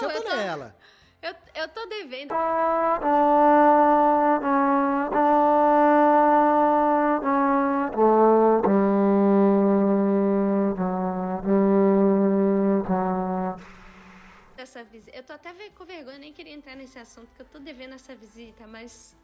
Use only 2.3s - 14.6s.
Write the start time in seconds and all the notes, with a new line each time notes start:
2.30 E4
3.02 D4
4.40 C#4
5.13 D4
7.22 C#4
7.93 A3
8.65 G3
10.75 F#3
11.43 G3
12.87 F#3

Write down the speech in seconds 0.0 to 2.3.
a não, eu tô- Antonella. Eu, eu tô devendo